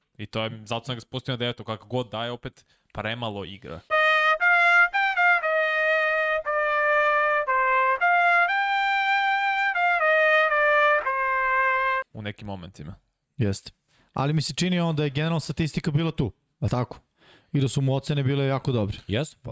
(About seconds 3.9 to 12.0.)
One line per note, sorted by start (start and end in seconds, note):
3.90 4.39 D#5
4.39 4.90 F5
4.93 5.16 G5
5.16 5.41 F5
5.42 6.43 D#5
6.45 7.46 D5
7.46 7.97 C5
8.00 8.48 F5
8.48 9.75 G5
9.75 10.00 F5
10.00 10.49 D#5
10.49 11.00 D5
11.05 12.02 C5